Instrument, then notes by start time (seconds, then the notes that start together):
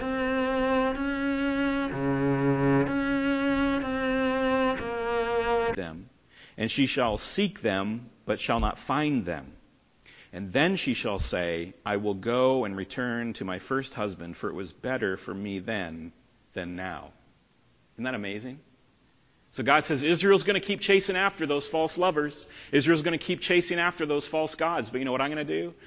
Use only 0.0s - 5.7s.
cello
0.00 C4
0.95 C#4
1.91 C#3
2.87 C#4
3.81 C4
4.78 A#3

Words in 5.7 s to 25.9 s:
them, and she shall seek them, but shall not find them. And then she shall say, I will go and return to my first husband, for it was better for me then than now. Isn't that amazing? So God says Israel's going to keep chasing after those false lovers. Israel's going to keep chasing after those false gods. But you know what I'm going to do?